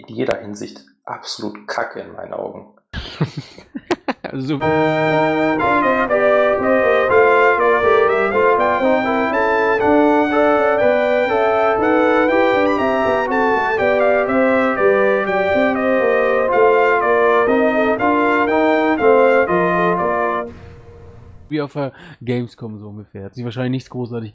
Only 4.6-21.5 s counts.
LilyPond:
<<
  \new Staff \with { instrumentName = "trumpet" } { \time 4/4 \tempo 4 = 121 g''2 f''8 dis''8 d''4 | dis''4 f''4 d''4 e''8 f''8 | g''4. a''4 fis''4.~ | fis''8 g''2 fis''4 g''8~ |
g''16 b''16 ais''4 a''4 g''8 f''8 e''8~ | e''8 d''4 g''4 dis''4. | f''4 d''4 dis''4 f''4 | g''4 f''4 dis''4 d''4 | }
  \new Staff \with { instrumentName = "horn" } { \time 4/4 ais'2~ ais'8 c''8 d''4 | c''2 ais'4. c''8 | d''8 c''8 ais'8 a'2 d''8~ | d''4. e''4 b'4.~ |
b'8 e''4 a'4 d''4 c''8~ | c''8 b'4 d''4 c''4.~ | c''4 ais'4. a'8 ais'4~ | ais'4 c''4 ais'8 a'8 ais'4 | }
  \new Staff \with { instrumentName = "trombone" } { \time 4/4 dis'2 f'4 g'4~ | g'4 f'4. g'4 f'8~ | f'8 dis'8 e'4. d'4 a'8~ | a'8 b'4 a'2 g'8~ |
g'4. fis'4 g'4.~ | g'1 | f'2 dis'4 f'4 | dis'4 c'4 f'2 | }
  \new Staff \with { instrumentName = "tuba" } { \time 4/4 dis4 dis'4 d'8 c'8 b4 | c'8 ais8 a4 ais8 a8 g8 a8 | b8 c'4 cis'4 d'4. | cis'8 b4 cis'4 dis'4 e'8 |
d'8 c'8 b8 c'8 a8 b4 c'8~ | c'8 g4 fis8 c'4 ais4 | a4 ais4 c'4 d'4 | dis'4 a4 f4 ais4 | }
>>